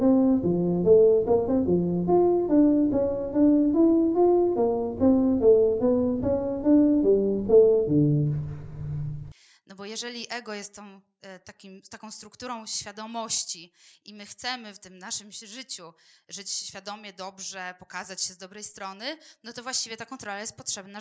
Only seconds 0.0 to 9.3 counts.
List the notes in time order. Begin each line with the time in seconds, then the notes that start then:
0.00 C4
0.43 F3
0.84 A3
1.27 A#3
1.47 C4
1.66 F3
2.07 F4
2.48 D4
2.91 C#4
3.33 D4
3.74 E4
4.15 F4
4.56 A#3
5.00 C4
5.40 A3
5.80 B3
6.22 C#4
6.63 D4
7.03 G3
7.48 A3
7.87 D3